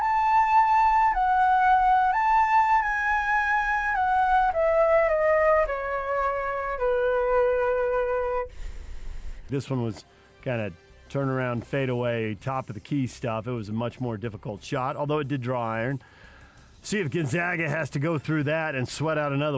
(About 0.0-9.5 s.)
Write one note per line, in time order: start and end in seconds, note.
0.00 1.13 A5
1.13 2.12 F#5
2.12 2.82 A5
2.82 3.95 G#5
3.95 4.51 F#5
4.53 5.09 E5
5.09 5.65 D#5
5.66 6.78 C#5
6.78 8.48 B4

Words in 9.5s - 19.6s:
This one was kind of turnaround, fadeaway, top of the key stuff. It was a much more difficult shot, although it did draw iron. See if Gonzaga has to go through that and sweat out another